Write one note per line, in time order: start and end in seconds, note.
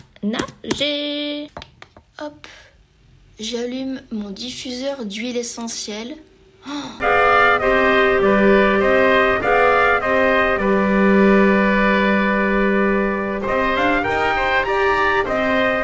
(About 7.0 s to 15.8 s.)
7.00 7.61 B3
7.00 7.61 G#4
7.00 7.60 D5
7.00 7.59 F5
7.59 8.19 C4
7.59 9.41 G4
7.59 8.20 C5
7.59 8.19 D#5
8.19 8.79 G3
8.19 8.79 B4
8.19 8.81 D5
8.79 9.39 C4
8.79 9.39 C5
8.79 9.41 D#5
9.41 10.00 B3
9.41 10.00 G#4
9.41 10.01 D5
9.41 10.01 F5
10.00 10.57 C4
10.00 15.84 G4
10.00 10.60 C5
10.00 10.58 D#5
10.57 13.42 G3
10.57 13.41 B4
10.57 13.43 D5
13.41 14.01 C5
13.41 13.76 D#5
13.47 13.76 C4
13.76 14.06 D4
13.76 14.04 F5
14.03 14.65 D#4
14.03 14.33 A#4
14.03 14.64 G5
14.36 14.66 C5
14.64 15.25 G4
14.64 15.25 D5
14.64 15.24 A#5
15.25 15.84 C4
15.25 15.84 C5
15.25 15.84 D#5